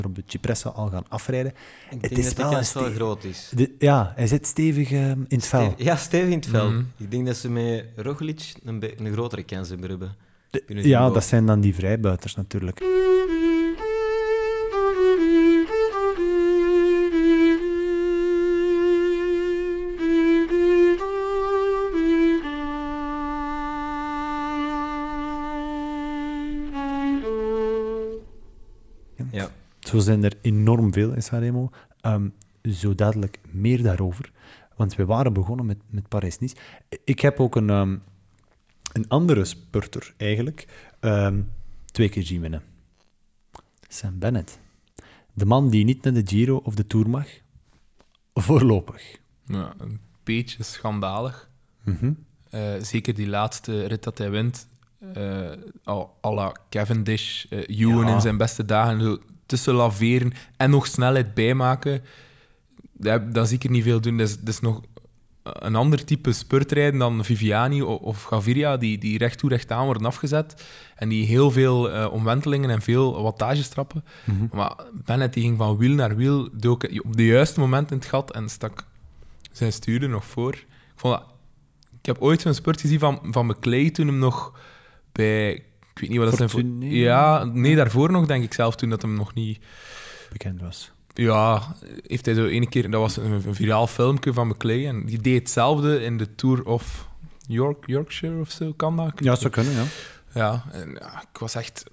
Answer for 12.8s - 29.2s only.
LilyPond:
\new Staff \with { instrumentName = "viola" } { \time 4/4 \tempo 4 = 125 fis'4 e'4 a'2 | g'8 fis'8 e'4 a'8 g'8 f'4~ | f'4 e'4 f'2~ | f'2. e'4 |
f'4 g'2 e'4 | d'1~ | d'1~ | d'4 cis'4 a2 | }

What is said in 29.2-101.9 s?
Hè. Ja. Zo zijn er enorm veel in Sanremo. Ehm, zo dadelijk meer daarover. Want we waren begonnen met, met Parijs-Nice. Ik heb ook een, ehm, een andere spurter eigenlijk ehm, twee keer zien winnen. Sam Bennett. De man die niet naar de Giro of de Tour mag. Voorlopig. Ja, een beetje schandalig. Mhm. Eh, zeker die laatste rit dat hij wint. al à la Cavendish, eh Ewan Ja. in zijn beste dagen. Tussen laveren en nog snelheid bijmaken. dat, dat zie ik er niet veel doen. Dat is, dat is nog een ander type spurtrijden dan Viviani of Gaviria, die, die recht toe recht aan worden afgezet en die heel veel eh, omwentelingen en veel wattages trappen. Maar Bennett die ging van wiel naar wiel, dook op de juiste moment in het gat en stak zijn stuur er nog voor. Ik, vond dat, ik heb ooit zo'n spurt gezien van, van McClay toen hem nog bij... Ik weet niet wat dat zijn... voor-? Ja, nee, daarvoor nog, denk ik zelf, toen dat hem nog niet... Bekend was. Ja, heeft hij zo ene keer... Dat was een, een viraal filmpje van McClay en die deed hetzelfde in de Tour of York, Yorkshire of zo, kan dat? Ja, dat zou kunnen, ja. Ja, en ja, ik was echt...